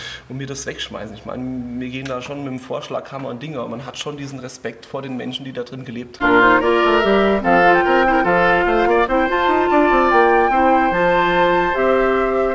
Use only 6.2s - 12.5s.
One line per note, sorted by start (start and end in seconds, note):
6.20 6.61 A#2
6.20 6.40 D4
6.20 6.60 F4
6.20 6.41 A#4
6.40 6.61 D#4
6.40 6.61 C5
6.60 6.81 A#3
6.60 7.01 F4
6.60 7.42 A#4
6.60 6.99 D5
6.85 7.04 A3
6.99 7.43 G3
6.99 7.40 G4
6.99 7.41 E5
7.40 7.84 F3
7.40 7.61 C4
7.40 7.84 A4
7.40 7.74 F5
7.65 8.06 F4
7.74 8.25 G5
7.84 8.24 C4
7.84 8.05 A#4
8.06 8.23 E4
8.06 8.22 A#4
8.06 8.12 C5
8.23 8.65 F3
8.23 9.05 F4
8.23 8.64 A4
8.23 9.07 F5
8.65 8.85 A3
8.65 8.87 C5
8.85 9.06 A#3
8.85 9.08 D5
9.07 9.27 C4
9.07 9.28 E4
9.07 9.70 C5
9.07 9.29 G5
9.28 10.51 F4
9.28 9.47 F4
9.28 10.10 A5
9.47 9.68 D#4
9.71 9.90 D4
9.71 10.51 D5
9.90 10.11 C4
10.10 10.49 A#3
10.10 10.92 G5
10.49 10.90 C4
10.49 10.93 E4
10.49 12.55 C5
10.91 11.73 F3
10.91 11.73 F4
10.91 11.74 A5
11.73 12.55 C4
11.73 12.55 G4
11.73 12.55 E5